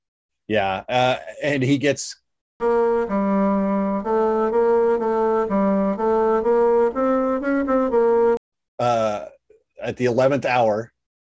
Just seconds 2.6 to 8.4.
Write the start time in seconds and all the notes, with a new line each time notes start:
2.60 A#3
3.08 G3
4.03 A3
4.51 A#3
4.98 A3
5.48 G3
5.96 A3
6.42 A#3
6.94 C4
7.40 C#4
7.66 C4
7.90 A#3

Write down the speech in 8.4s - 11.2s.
uh, at the 11th hour,